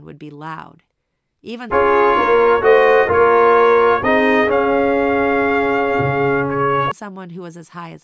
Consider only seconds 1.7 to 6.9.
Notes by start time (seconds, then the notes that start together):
1.70 C#4 F4 G#4 C#5
2.16 A#3 A#4
2.61 A3 F#4 C5 D#5
3.07 A#3 F4 A#4 C#5
4.03 C4 D#4 G#4 D#5
4.46 C#4 F5
5.98 C#3
6.49 C#5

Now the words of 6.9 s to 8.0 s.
someone who was as high as